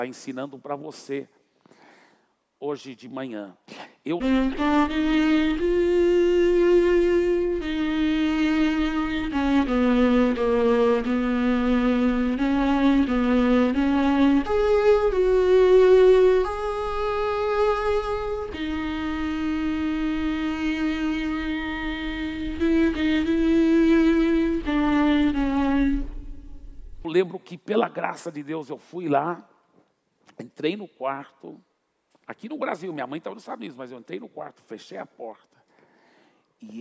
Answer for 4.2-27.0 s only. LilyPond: \new Staff \with { instrumentName = "viola" } { \time 4/4 \tempo 4 = 88 c'8 d'8 dis'4 f'2~ | f'4 dis'2~ dis'8 cis'8 | b4 ais4 b2 | cis'4 b4 cis'4 gis'4 |
fis'2 gis'2~ | gis'4 dis'2.~ | dis'2. e'8 dis'8 | e'2 d'4 cis'4 | }